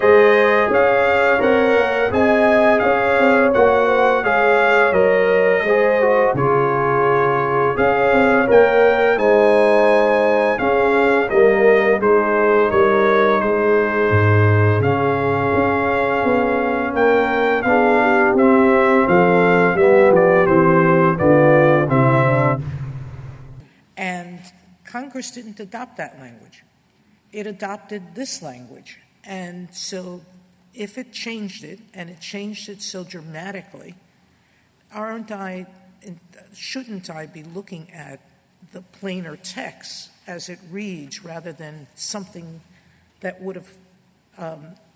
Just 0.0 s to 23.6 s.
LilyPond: <<
  \new Staff \with { instrumentName = "trumpet" } { \time 4/4 \tempo 4 = 85 dis''4 f''4 fis''4 gis''4 | f''4 fis''4 f''4 dis''4~ | dis''4 cis''2 f''4 | g''4 gis''2 f''4 |
dis''4 c''4 cis''4 c''4~ | c''4 f''2. | g''4 f''4 e''4 f''4 | e''8 d''8 c''4 d''4 e''4 | }
  \new Staff \with { instrumentName = "horn" } { \time 4/4 c''4 cis''2 dis''4 | cis''4. c''8 cis''2 | c''4 gis'2 cis''4~ | cis''4 c''2 gis'4 |
ais'4 gis'4 ais'4 gis'4~ | gis'1 | ais'4 gis'8 g'4. a'4 | g'2 f'4 e'8 d'8 | }
  \new Staff \with { instrumentName = "trombone" } { \time 4/4 gis'2 ais'4 gis'4~ | gis'4 fis'4 gis'4 ais'4 | gis'8 fis'8 f'2 gis'4 | ais'4 dis'2 cis'4 |
ais4 dis'2.~ | dis'4 cis'2.~ | cis'4 d'4 c'2 | b4 c'4 b4 c'4 | }
  \new Staff \with { instrumentName = "tuba" } { \time 4/4 gis4 cis'4 c'8 ais8 c'4 | cis'8 c'8 ais4 gis4 fis4 | gis4 cis2 cis'8 c'8 | ais4 gis2 cis'4 |
g4 gis4 g4 gis4 | gis,4 cis4 cis'4 b4 | ais4 b4 c'4 f4 | g8 f8 e4 d4 c4 | }
>>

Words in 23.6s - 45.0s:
and Congress didn't adopt that language. It adopted this language. And so if it changed it, and it changed it so dramatically, aren't I, shouldn't I be looking at the plainer text as it reads rather than something that would have um,